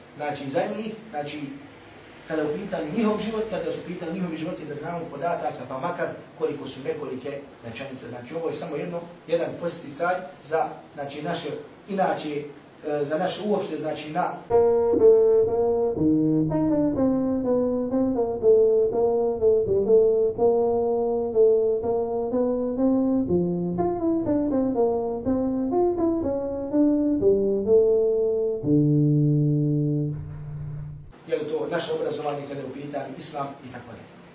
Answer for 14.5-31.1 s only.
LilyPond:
\new Staff \with { instrumentName = "tuba" } { \time 4/4 \tempo 4 = 123 ais4 a4 ais4 dis4 | dis'8 d'8 c'4 b4 c'8 ais8 | a4 ais4 a8 g8 a4 | ais2 a4 ais4 |
b4 c'4 f4 f'8 e'8 | d'8 c'8 ais4 c'4 f'8 e'8 | cis'4 d'4 g4 a4~ | a4 d2. | }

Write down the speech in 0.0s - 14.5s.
znači za njih, znači kada u pitanju njihov život, kada su pitanje njihovi životi da znamo podataka, pa makar koliko su nekolike rečenice. Znači ovo je samo jedno, jedan posticaj za znači, naše, inače, e, za naše uopšte, znači na,